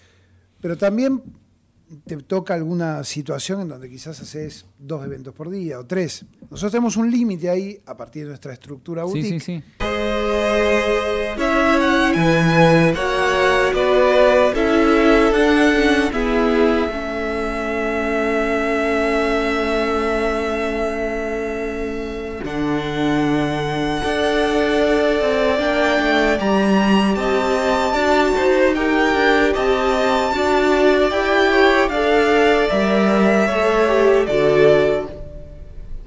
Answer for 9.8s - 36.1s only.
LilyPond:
<<
  \new Staff \with { instrumentName = "violin" } { \time 4/4 \tempo 4 = 76 dis''2 e''8 fis''8 gis''4 | fis''4 d''4 e''4 fis''4 | e''1~ | e''1 |
fis''1 | g''4 ais''4 a''2 | g''4 a''2 g''4 | f''4 e''2 d''4 | }
  \new Staff \with { instrumentName = "violin" } { \time 4/4 c''2 cis''4 b'4 | cis''4 b'4 a'2 | gis'4 a'2.~ | a'1~ |
a'2 d''2~ | d''2 dis''4 d''8 c''8 | ais'4 dis''4 d''4. cis''8 | d''2 cis''4 a'4 | }
  \new Staff \with { instrumentName = "viola" } { \time 4/4 gis'2 e'2 | fis'2 e'4 d'8 cis'8 | b4 cis'2.~ | cis'1 |
d'2 a'2 | d'4 g'2 fis'4 | g'2 fis'4 g'4 | a'4 ais'4 a'8 g'8 fis'4 | }
  \new Staff \with { instrumentName = "cello" } { \time 4/4 gis2 cis'4 e4 | ais4 b4 cis'4 d'4 | e'4 a2.~ | a1 |
d2 d'4. c'8 | ais8 a8 g4 c'4 d'8 dis'8~ | dis'8 d'8 c'4 d'4 e'4 | d'4 g4 a4 d4 | }
>>